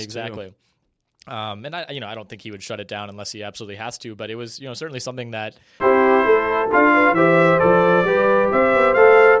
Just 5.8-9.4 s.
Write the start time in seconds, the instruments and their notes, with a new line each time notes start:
5.80 tuba C4, trombone E4, horn G4, trumpet C5
6.25 tuba A3, horn A4
6.72 tuba D4, trombone F4, trumpet F5
6.94 horn B4
7.11 tuba E3, trombone G4, horn C5, trumpet E5
7.59 tuba F3, trombone A4, trumpet D5
8.04 tuba G3, trombone G4, horn B4
8.51 tuba C4, horn C5, trumpet E5
8.75 tuba B3
8.93 tuba A3, trombone A4, trumpet F5